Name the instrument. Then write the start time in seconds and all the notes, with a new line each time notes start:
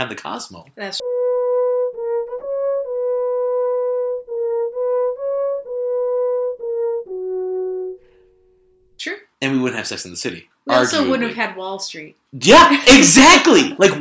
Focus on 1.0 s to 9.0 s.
horn
1.00 B4
1.93 A#4
2.27 B4
2.40 C#5
2.85 B4
4.27 A#4
4.72 B4
5.15 C#5
5.65 B4
6.59 A#4
7.06 F#4